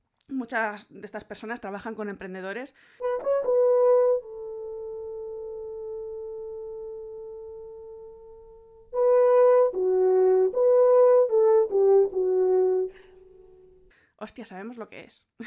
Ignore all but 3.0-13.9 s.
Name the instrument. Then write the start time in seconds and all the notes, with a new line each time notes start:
horn
3.00 B4
3.23 C#5
3.44 B4
4.22 A4
8.93 B4
9.73 F#4
10.53 B4
11.29 A4
11.70 G4
12.12 F#4